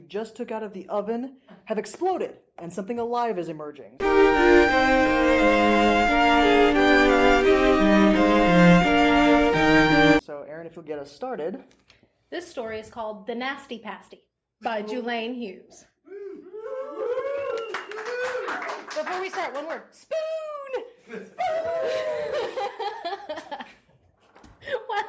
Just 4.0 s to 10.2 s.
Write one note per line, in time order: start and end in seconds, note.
4.00 4.34 D#4
4.00 4.34 G4
4.00 4.69 A#4
4.00 5.37 G5
4.34 4.68 D4
4.34 4.68 F4
4.68 5.05 C4
4.68 6.06 D#4
4.68 6.07 C5
5.07 5.40 A#3
5.37 6.07 G#3
5.37 6.74 F5
6.07 6.76 A#3
6.07 7.42 D4
6.07 6.42 A#4
6.42 6.74 G#4
6.74 7.45 B3
6.74 8.12 G4
6.74 7.08 G5
7.08 7.43 F5
7.42 7.79 C4
7.42 8.80 D#4
7.42 8.13 D#5
7.79 8.13 G3
8.14 8.46 G#3
8.14 8.83 C5
8.14 9.52 F5
8.46 8.81 F3
8.83 9.53 A#3
8.83 9.52 D4
8.83 10.19 A#4
9.52 10.19 D#3
9.52 9.88 D#4
9.52 10.19 G5
9.91 10.19 D4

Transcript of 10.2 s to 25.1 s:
So, Erin, if you'll get us started. This story is called The Nasty Pasty by Julayne Hughes. Before we start, one word spoon! Spoon! wow,